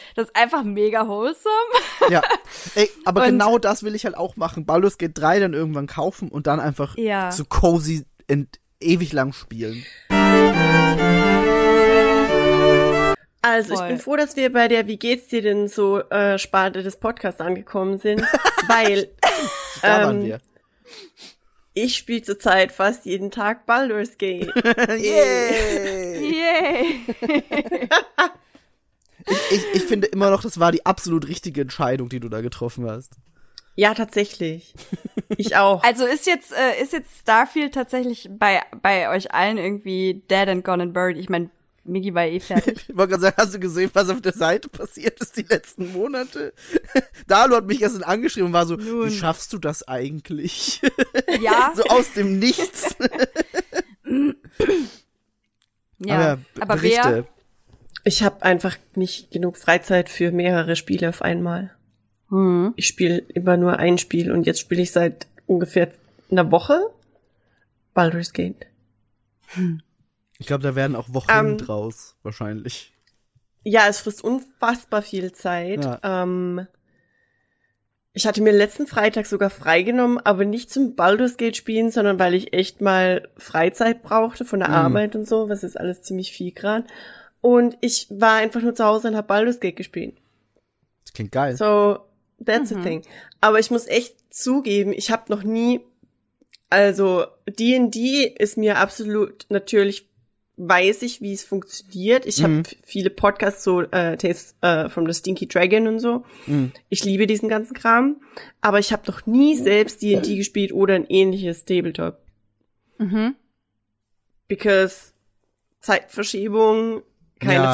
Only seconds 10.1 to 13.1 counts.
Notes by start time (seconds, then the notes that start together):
10.10 G3 D4 A#4 E5
10.30 A4
10.45 F5
10.52 E3 C#4 A#4 G5
10.96 F3 D4 A4 F5
11.21 G3
11.41 A3 E5
11.84 C#4
12.27 D3 F#4 D5
12.92 G4 E5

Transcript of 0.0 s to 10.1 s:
das ist einfach mega wholesome. Ja. Ey, aber Und- genau das will ich halt auch machen. Baldur's Gate 3 dann irgendwann kaufen und dann einfach Ja. so cozy und ewig lang spielen.